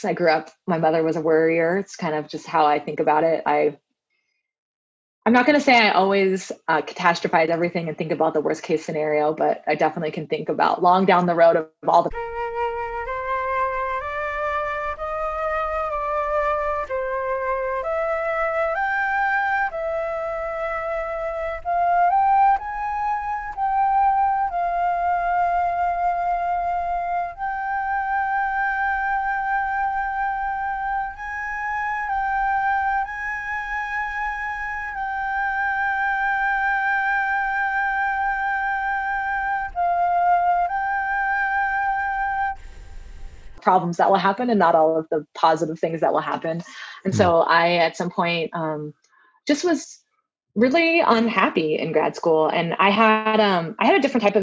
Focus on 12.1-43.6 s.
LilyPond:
\new Staff \with { instrumentName = "flute" } { \time 4/4 \tempo 4 = 63 ais'4 c''4 d''4 dis''4 | d''4 c''4 e''4 g''4 | e''2 f''8 g''8 gis''4 | g''4 f''2. |
g''1 | gis''4 g''4 gis''2 | g''1~ | g''4 f''4 g''2 | }